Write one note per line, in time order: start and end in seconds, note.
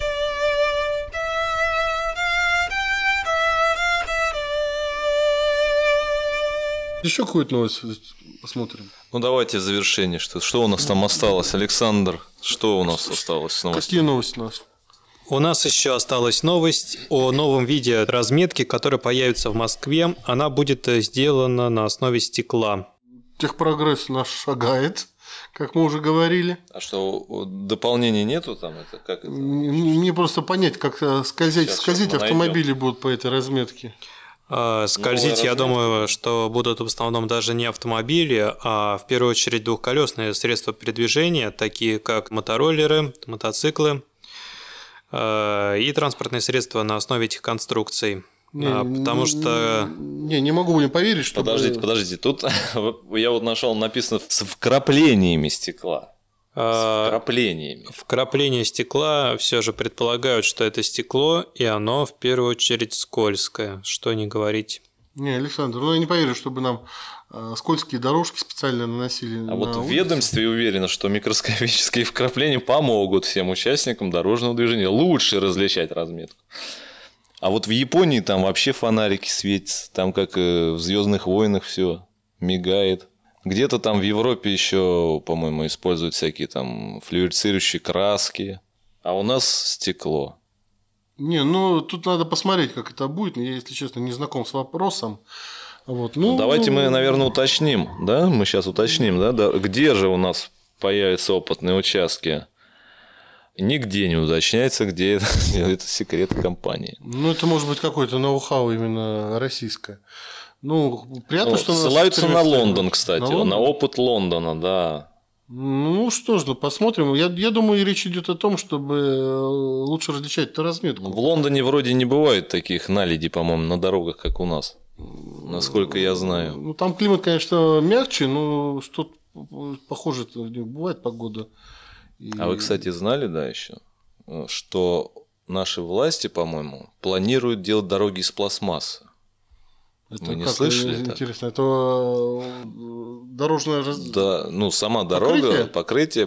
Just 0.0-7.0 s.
0.00 1.08 D5
1.13 2.15 E5
2.15 2.69 F5
2.70 3.24 G5
3.25 3.76 E5
3.76 4.03 F5
4.07 4.33 E5
4.33 7.03 D5